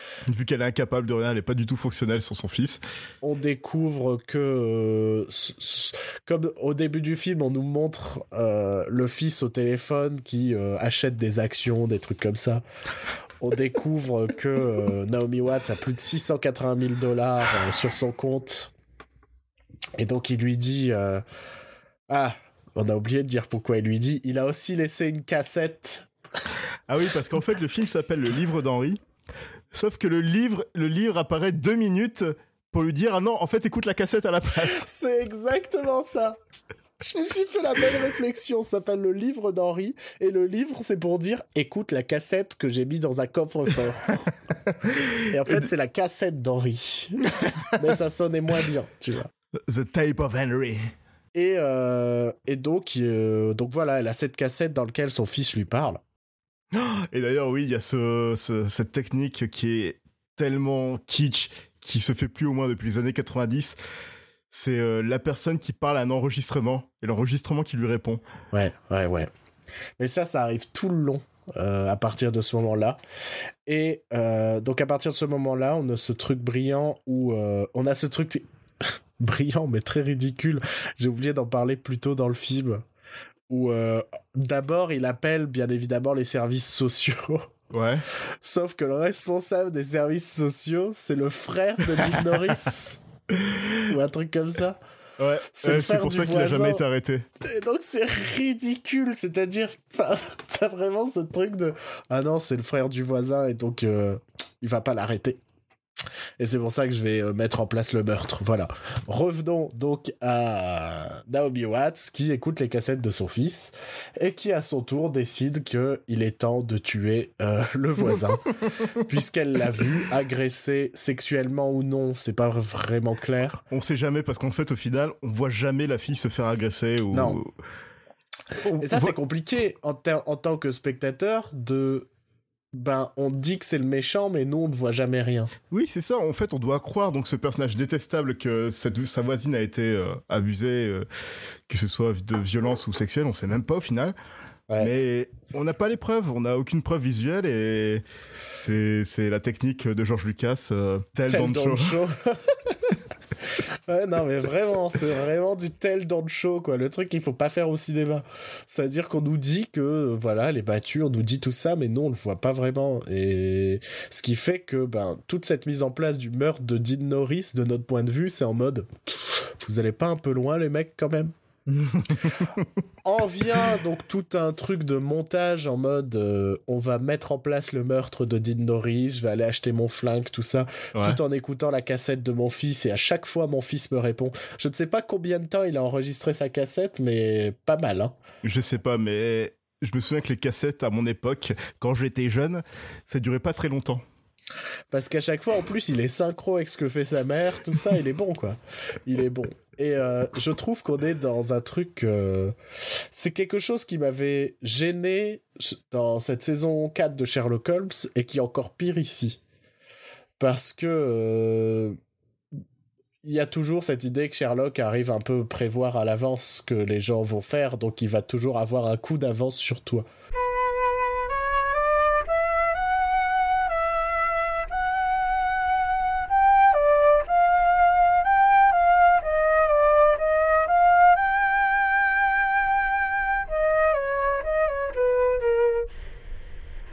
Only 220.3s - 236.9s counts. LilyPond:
\new Staff \with { instrumentName = "flute" } { \time 4/4 \tempo 4 = 123 b'2 cis''4 d''4 | e''4 fis''2 e''4~ | e''4 fis''2.~ | fis''16 g''4 d''4 f''4.~ f''16~ |
f''16 g''4 f''4 dis''4 d''8.~ | d''16 dis''4 f''4 g''4.~ g''16~ | g''2. dis''4 | cis''4 dis''8 cis''8 b'4 ais'4 | }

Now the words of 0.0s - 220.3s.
Vu qu'elle est incapable de rien, elle est pas du tout fonctionnelle sans son fils. On découvre que, euh, comme au début du film, on nous montre euh, le fils au téléphone qui achète des actions, des trucs comme ça. On découvre que Naomi Watts a plus de 680 000 dollars sur son compte. Et donc il lui dit... ah, on a oublié de dire pourquoi il lui dit. Il a aussi laissé une cassette. Ah oui, parce qu'en fait, le film s'appelle Le Livre d'Henri. Sauf que le livre, le livre apparaît deux minutes pour lui dire ah non, en fait, écoute la cassette à la place. C'est exactement ça. Suis fait la même réflexion. Ça s'appelle le livre d'Henri. Et le livre, c'est pour dire écoute la cassette que j'ai mis dans un coffre-fort. et en fait, c'est la cassette d'Henri. Mais ça sonnait moins bien, tu vois. The tape of Henry. Et, euh, et donc, euh, donc voilà, elle a cette cassette dans laquelle son fils lui parle. Et d'ailleurs, oui, il y a ce, ce, cette technique qui est tellement kitsch, qui se fait plus au moins depuis les années 90. C'est euh, la personne qui parle à un enregistrement et l'enregistrement qui lui répond. Ouais, ouais, ouais. Mais ça, ça arrive tout le long. Euh, à partir de ce moment-là. Et euh, donc à partir de ce moment-là, on a ce truc brillant où euh, on a ce truc brillant mais très ridicule. J'ai oublié d'en parler plus tôt dans le film où euh, d'abord il appelle bien évidemment les services sociaux. Ouais. Sauf que le responsable des services sociaux, c'est le frère de Dick Norris. Ou un truc comme ça. Ouais, C'est frère pour ça qu'il a jamais été arrêté. Et donc c'est ridicule, c'est-à-dire, t'as vraiment ce truc de ah non c'est le frère du voisin et donc euh, il va pas l'arrêter. Et c'est pour ça que je vais euh, mettre en place le meurtre. Voilà. Revenons donc à Naomi Watts qui écoute les cassettes de son fils et qui à son tour décide que il est temps de tuer euh, le voisin puisqu'elle l'a vu agresser sexuellement ou non, c'est pas vraiment clair. On sait jamais parce qu'en fait, au final, on voit jamais la fille se faire agresser ou. Non. On Et ça, c'est compliqué en tant que spectateur de. Ben, on dit que c'est le méchant, mais nous, on ne voit jamais rien. Oui, c'est ça. En fait, on doit croire donc ce personnage détestable que cette, sa voisine a été euh, abusée, euh, que ce soit de violence ou sexuelle, on sait même pas au final. Ouais. Mais on n'a pas les preuves, on n'a aucune preuve visuelle et c'est c'est la technique de George Lucas, euh, tel, Tel dans le dans le show. show. ouais, non, mais vraiment, c'est vraiment du tel dans le show, quoi. Le truc qu'il faut pas faire au cinéma. C'est-à-dire qu'on nous dit que, voilà, elle est battue, on nous dit tout ça, mais non, on le voit pas vraiment. Et ce qui fait que, ben, toute cette mise en place du meurtre de Dean Norris, de notre point de vue, c'est en mode, vous allez pas un peu loin, les mecs, quand même? en vient donc tout un truc de montage en mode euh, on va mettre en place le meurtre de Dean Norris, je vais aller acheter mon flingue, tout ça, Ouais. tout en écoutant la cassette de mon fils et à chaque fois mon fils me répond. Je ne sais pas combien de temps il a enregistré sa cassette, mais pas mal. Hein. Je sais pas, mais je me souviens que les cassettes à mon époque, quand j'étais jeune, ça durait pas très longtemps. Parce qu'à chaque fois, en plus, il est synchro avec ce que fait sa mère, tout ça, il est bon, quoi. Il est bon. Et euh, je trouve qu'on est dans un truc... euh, C'est quelque chose qui m'avait gêné dans cette saison 4 de Sherlock Holmes et qui est encore pire ici. Parce que... euh, Il y a toujours cette idée que Sherlock arrive un peu prévoir à l'avance ce que les gens vont faire, donc il va toujours avoir un coup d'avance sur toi